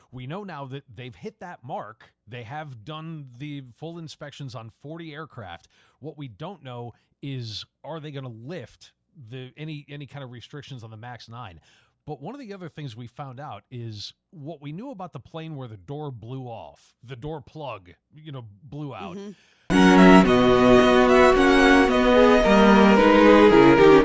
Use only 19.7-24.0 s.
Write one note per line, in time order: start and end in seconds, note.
19.70 20.24 F#3
19.70 20.24 C#4
19.70 20.24 A#4
19.70 19.97 F#5
19.97 20.24 E5
20.24 20.78 B2
20.24 21.32 B3
20.24 22.13 F#4
20.24 21.08 D#5
20.81 21.34 B3
21.08 21.35 E5
21.34 21.88 A#3
21.34 21.86 C#4
21.34 21.89 F#5
21.86 22.40 B3
21.86 22.43 B3
21.86 22.96 D#5
22.13 22.40 G#4
22.43 22.98 G3
22.43 22.98 A#3
22.43 23.25 A#4
22.96 23.51 G#3
22.96 23.51 D#4
22.96 23.49 B4
23.26 23.77 G#4
23.49 23.78 C#3
23.49 23.78 E4
23.49 24.03 A#4
23.77 24.05 D#3
23.77 23.90 D#4
23.77 24.04 G4
23.90 24.03 C#4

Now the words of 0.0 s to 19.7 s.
We know now that they've hit that mark. They have done the full inspections on 40 aircraft. What we don't know is are they going to lift the any any kind of restrictions on the Max 9. But one of the other things we found out is what we knew about the plane where the door blew off, the door plug, you know, blew out mm-hmm.